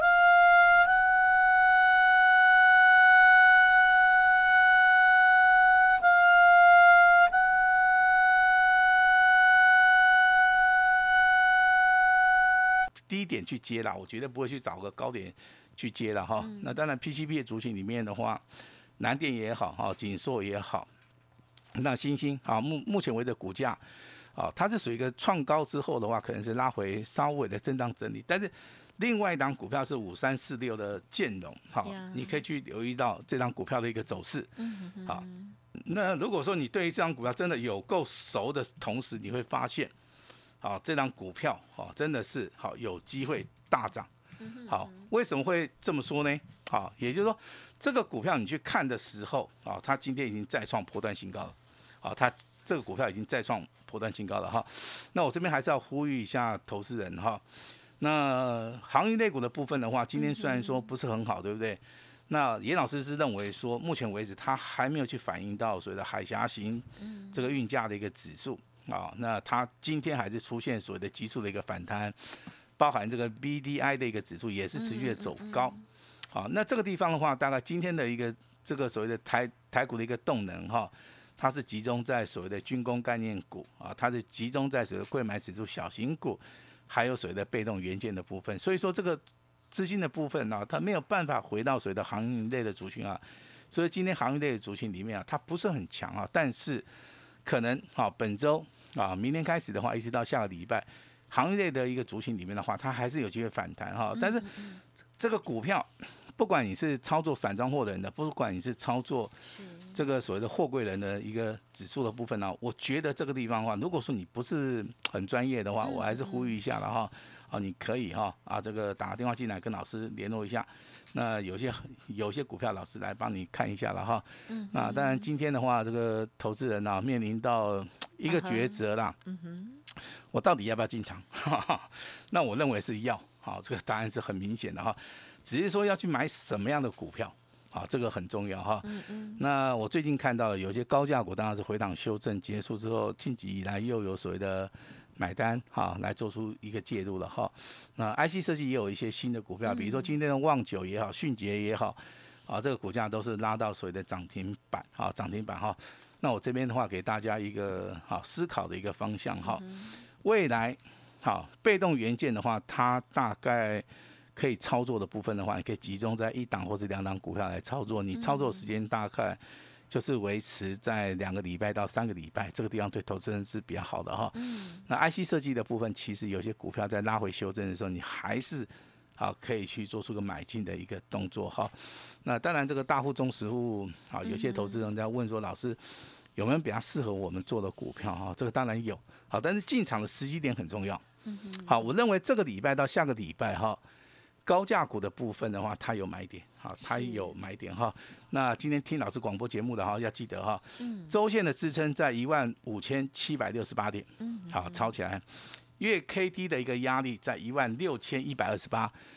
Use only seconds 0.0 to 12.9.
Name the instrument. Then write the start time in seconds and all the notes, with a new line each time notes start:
clarinet
0.00 F5
0.86 F#5
6.00 F5
7.31 F#5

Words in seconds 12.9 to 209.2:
低点去接啦，我绝对不会去找个高点去接了哈。那当然，PCB 的族群里面的话，南电也好哈，锦硕也好，那星星啊，目目前为止股价啊，它是属于一个创高之后的话，可能是拉回稍微的震荡整理。但是另外一档股票是五三四六的建融，好，你可以去留意到这张股票的一个走势。好，那如果说你对于这张股票真的有够熟的同时，你会发现。好，这张股票好，真的是好有机会大涨。好，为什么会这么说呢？好，也就是说，这个股票你去看的时候，啊，它今天已经再创波段新高了。好，它这个股票已经再创破断新高了哈。那我这边还是要呼吁一下投资人哈。那行业类股的部分的话，今天虽然说不是很好，对不对？那严老师是认为说，目前为止他还没有去反映到所谓的海峡型这个运价的一个指数。啊，那它今天还是出现所谓的急速的一个反弹，包含这个 B D I 的一个指数也是持续的走高。好，那这个地方的话，大概今天的一个这个所谓的台台股的一个动能哈，它是集中在所谓的军工概念股啊，它是集中在所谓的贵买指数小型股，还有所谓的被动元件的部分。所以说这个资金的部分呢，它没有办法回到所谓的行业类的族群啊。所以今天行业类的族群里面啊，它不是很强啊，但是可能啊本周。啊，明天开始的话，一直到下个礼拜，行业类的一个族群里面的话，它还是有机会反弹哈。但是这个股票，不管你是操作散装货人的，不管你是操作这个所谓的货柜人的一个指数的部分呢，我觉得这个地方的话，如果说你不是很专业的话，我还是呼吁一下了哈。啊，你可以哈啊，这个打个电话进来跟老师联络一下。那有些有些股票老师来帮你看一下了哈。嗯。那当然今天的话，这个投资人呢面临到一个抉择啦。嗯哼。我到底要不要进场？那我认为是要。好，这个答案是很明显的哈。只是说要去买什么样的股票，啊，这个很重要哈。嗯嗯。那我最近看到了有些高价股，当然是回档修正结束之后，近期以来又有所谓的。买单哈，来做出一个介入了哈。那 IC 设计也有一些新的股票，比如说今天的旺九也好，迅捷也好，啊，这个股价都是拉到所谓的涨停板啊，涨停板哈。那我这边的话，给大家一个好思考的一个方向哈。未来好被动元件的话，它大概可以操作的部分的话，你可以集中在一档或者两档股票来操作，你操作时间大概。就是维持在两个礼拜到三个礼拜，这个地方对投资人是比较好的哈。那 IC 设计的部分，其实有些股票在拉回修正的时候，你还是 好可以去做出个买进的一个动作哈。那当然，这个大户中实户啊，有些投资人在问说，老师有没有比较适合我们做的股票哈？这个当然有，好，但是进场的时机点很重要。好，我认为这个礼拜到下个礼拜哈。高价股的部分的话，它有买点，好，它有买点哈。那今天听老师广播节目的哈，要记得哈，周线的支撑在一万五千七百六十八点，好，抄起来。月 K D 的一个压力在一万六千一百二十八，